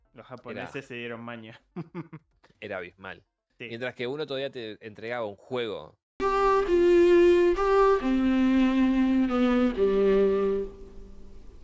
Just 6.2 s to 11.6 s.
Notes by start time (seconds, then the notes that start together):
6.20 G4
6.67 F4
7.56 G4
8.00 C4
9.29 B3
9.76 G3